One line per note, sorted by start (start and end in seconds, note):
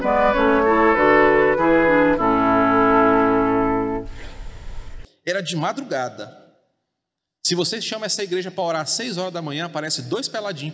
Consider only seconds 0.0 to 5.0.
0.00 0.34 G#3
0.00 0.32 B3
0.00 0.62 B4
0.00 0.33 D5
0.33 0.95 A3
0.33 0.64 C#4
0.33 0.94 C#5
0.64 0.95 E4
0.64 1.57 A4
0.94 1.57 D3
0.94 1.57 F#4
0.94 2.18 B4
1.57 2.18 E3
1.57 1.86 E4
1.57 2.17 G#4
1.86 2.17 D4
2.17 4.03 A2
2.17 4.04 C#4
2.17 4.02 E4
2.17 4.05 A4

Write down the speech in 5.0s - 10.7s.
era de madrugada. Se você chama essa igreja para orar às seis horas da manhã, aparece dois peladinhos,